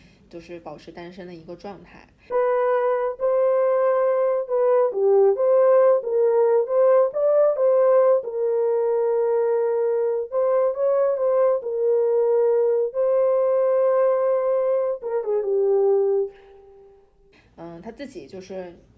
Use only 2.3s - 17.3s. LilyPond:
\new Staff \with { instrumentName = "horn" } { \time 4/4 \tempo 4 = 137 b'2 c''2~ | c''4 b'4 g'4 c''4~ | c''8 ais'4. c''4 d''4 | c''4. ais'2~ ais'8~ |
ais'2~ ais'16 c''4 cis''8.~ | cis''16 c''4 ais'2~ ais'8.~ | ais'16 c''2.~ c''8.~ | c''4 ais'8 gis'8 g'2 | }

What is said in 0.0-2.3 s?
就是保持单身的一个状态。